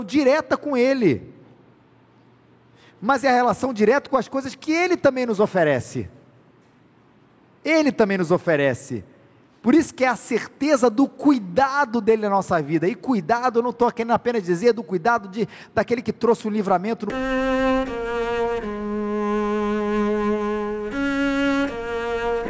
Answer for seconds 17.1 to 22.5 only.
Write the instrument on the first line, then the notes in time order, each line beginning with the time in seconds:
cello
17.10 C4
17.87 A#3
18.62 G#3
20.91 C#4
21.68 A#3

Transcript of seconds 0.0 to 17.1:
direta com Ele, mas é a relação direta com as coisas que Ele também nos oferece. Ele também nos oferece. Por isso que é a certeza do cuidado dele na nossa vida. E cuidado, eu não estou querendo apenas dizer do cuidado de, daquele que trouxe o livramento no